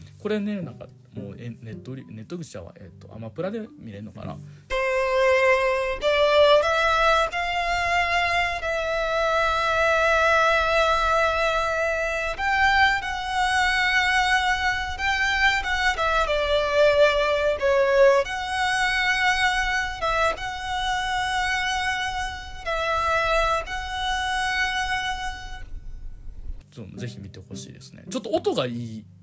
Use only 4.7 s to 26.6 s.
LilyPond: \new Staff \with { instrumentName = "violin" } { \time 4/4 \tempo 4 = 92 c''2 d''4 e''4 | f''2 e''2~ | e''2.~ e''8. g''16~ | g''8. fis''2. g''16~ |
g''8. fis''8 e''8 d''2 cis''16~ | cis''8. fis''2~ fis''8. e''8 | fis''2.~ fis''8 e''8~ | e''4 fis''2. | }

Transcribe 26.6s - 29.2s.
ぜひ見てほしいですね。ちょっと音がいい